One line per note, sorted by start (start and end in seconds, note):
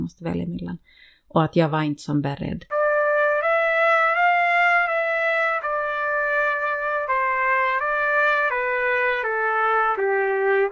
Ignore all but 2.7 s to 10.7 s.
2.70 3.42 D5
3.42 4.15 E5
4.15 4.87 F5
4.87 5.60 E5
5.62 7.08 D5
7.08 7.80 C5
7.80 8.50 D5
8.50 9.23 B4
9.23 9.96 A4
9.97 10.71 G4